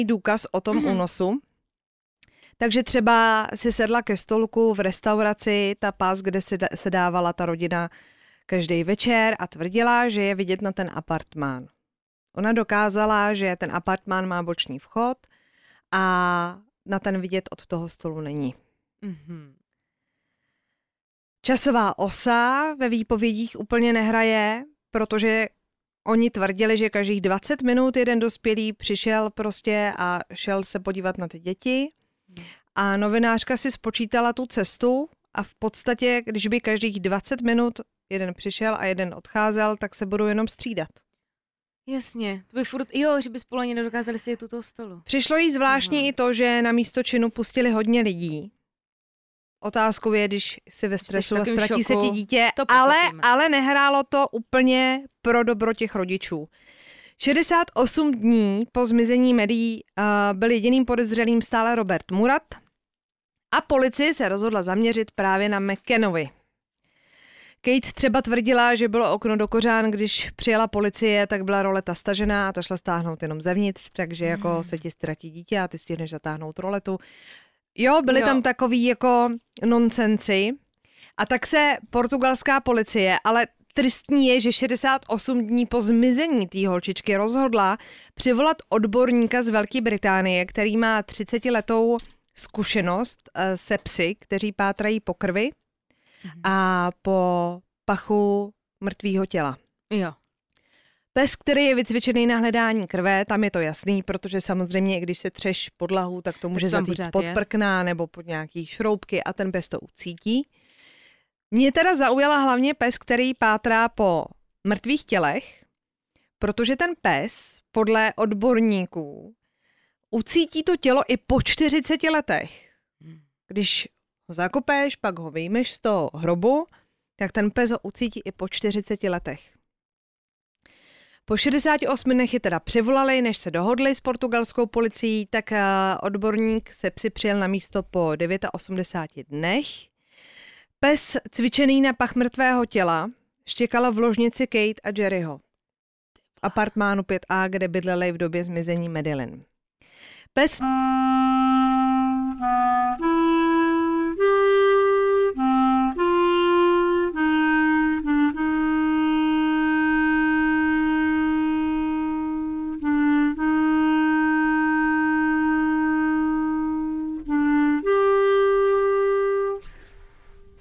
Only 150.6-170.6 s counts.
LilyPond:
\new Staff \with { instrumentName = "clarinet" } { \time 4/4 \tempo 4 = 101 c'2. b4 | e'2 g'2 | c'4 f'2 dis'4~ | dis'8 d'8 dis'2.~ |
dis'1~ | dis'8 d'4 dis'2~ dis'8~ | dis'1 | d'4 g'2. | }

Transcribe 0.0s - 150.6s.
důkaz o tom mm-hmm. únosu. Takže třeba si sedla ke stolku v restauraci, ta pás, kde se, se dávala ta rodina každý večer a tvrdila, že je vidět na ten apartmán. Ona dokázala, že ten apartmán má boční vchod a na ten vidět od toho stolu není. Mm-hmm. Časová osa ve výpovědích úplně nehraje, protože oni tvrdili, že každých 20 minut jeden dospělý přišel prostě a šel se podívat na ty děti. A novinářka si spočítala tu cestu a v podstatě, když by každých 20 minut jeden přišel a jeden odcházel, tak se budou jenom střídat. Jasně, to by furt, jo, že by spolu ani nedokázali si tu toho stolu. Přišlo jí zvláštně Aha. i to, že na místo činu pustili hodně lidí, Otázkou je, když si ve stresu a ztratí se ti dítě, ale, ale nehrálo to úplně pro dobro těch rodičů. 68 dní po zmizení médií uh, byl jediným podezřelým stále Robert Murat a policie se rozhodla zaměřit právě na McKenovi. Kate třeba tvrdila, že bylo okno do kořán, když přijela policie, tak byla roleta stažená a ta šla stáhnout jenom zevnitř, takže jako Hmm. se ti ztratí dítě a ty stihneš zatáhnout roletu. Jo, byly Jo. tam takový jako nonsensy. A tak se portugalská policie, ale tristní je, že 68 dní po zmizení té holčičky rozhodla přivolat odborníka z Velké Británie, který má 30 letou zkušenost eh, se psy, kteří pátrají po krvi a po pachu mrtvého těla. Jo. Pes, který je vycvičený na hledání krve, tam je to jasný, protože samozřejmě, když se třeš podlahu, tak to může zatít pod prkna nebo pod nějaký šroubky a ten pes to ucítí. Mě teda zaujala hlavně pes, který pátrá po mrtvých tělech, protože ten pes, podle odborníků, ucítí to tělo i po 40 letech. Když ho zakopeš, pak ho vyjmeš z toho hrobu, tak ten pes ho ucítí i po 40 letech. Po 68 dnech je teda přivolali, než se dohodli s portugalskou policií, tak eh, odborník se psi přijel na místo po 89 dnech. Pes cvičený na pach mrtvého těla štěkala v ložnici Kate a Jerryho. Apartmánu 5A, kde bydleli v době zmizení Madeline. Pes